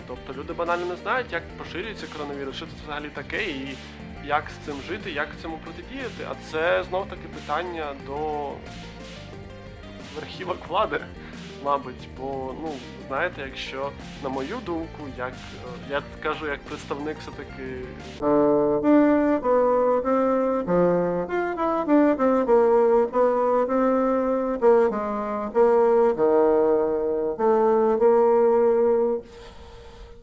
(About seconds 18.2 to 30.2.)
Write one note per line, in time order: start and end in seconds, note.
18.20 18.81 D3
18.81 19.41 D4
19.41 20.02 B3
20.03 20.64 C4
20.66 21.27 F3
21.27 21.56 F4
21.56 21.86 E4
21.86 22.17 D4
22.17 22.46 C4
22.46 23.07 A#3
23.12 23.67 B3
23.67 24.59 C4
24.61 24.90 A#3
24.90 25.51 G#3
25.53 26.15 A#3
26.16 27.37 D#3
27.37 27.98 A3
27.98 29.21 A#3